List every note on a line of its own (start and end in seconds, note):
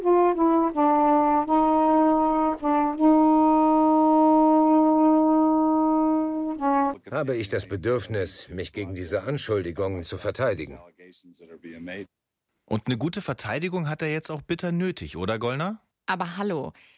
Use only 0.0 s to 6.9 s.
0.00 0.34 F4
0.34 0.71 E4
0.73 1.45 D4
1.45 2.55 D#4
2.59 2.95 D4
2.95 6.56 D#4
6.56 6.92 C#4